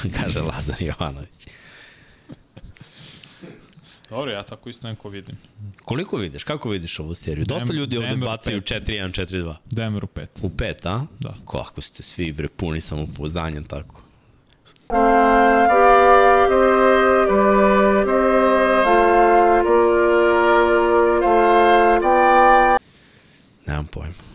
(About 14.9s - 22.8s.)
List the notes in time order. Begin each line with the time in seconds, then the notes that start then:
14.90 A3 C4 C5 F5
15.67 B3 G4 D5
16.48 C4 C5 D#5
17.25 G3 B4 D5
18.04 C4 C5 D#5
18.84 A3 F4 F5
19.63 A#3 A#4 D5
21.20 A3 C5 F5
22.01 B3 D5 G5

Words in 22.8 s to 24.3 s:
Nemam pojma,